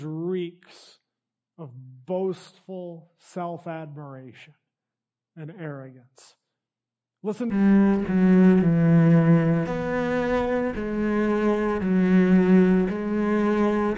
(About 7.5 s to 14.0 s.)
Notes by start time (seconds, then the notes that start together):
7.50 G3
8.07 F#3
8.61 E3
9.66 B3
10.75 G#3
11.81 F#3
12.89 G#3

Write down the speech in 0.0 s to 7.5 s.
reeks of boastful self-admiration and arrogance. Listen